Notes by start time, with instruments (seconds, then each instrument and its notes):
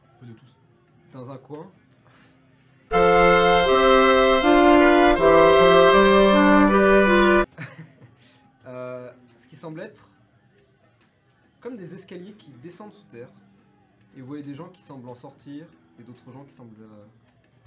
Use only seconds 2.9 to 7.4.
2.91 bassoon F3, clarinet A4, oboe C5, flute F5
3.65 bassoon C4, clarinet G4, flute E5
4.42 bassoon D4, clarinet F4, flute F5
4.79 oboe B4
5.14 bassoon E3, clarinet G4, oboe C5, flute E5
5.59 bassoon F3
5.92 bassoon G3, flute D5
6.32 clarinet D4
6.68 clarinet G4, oboe B4
7.06 clarinet F4